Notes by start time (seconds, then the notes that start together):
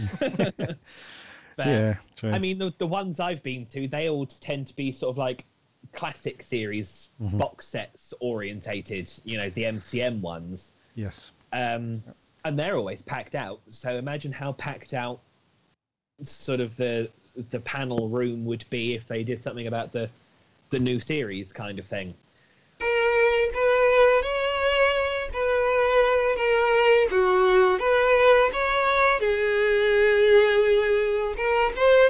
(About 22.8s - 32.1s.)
22.80 A#4
23.54 B4
24.22 C#5
25.33 B4
26.36 A#4
27.11 F#4
27.79 B4
28.52 C#5
29.20 G#4
31.36 A#4
31.76 C5